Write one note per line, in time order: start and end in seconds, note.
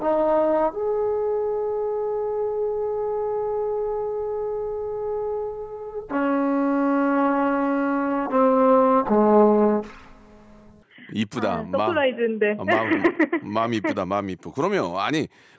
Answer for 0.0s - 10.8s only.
0.00 0.72 D#4
0.72 6.09 G#4
6.09 8.30 C#4
8.30 9.04 C4
9.09 9.83 G#3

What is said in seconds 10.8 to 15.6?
이쁘다. 아, surprise인데. 아, 마음 마음 이쁘다. 마음 이쁘. 그러면 아니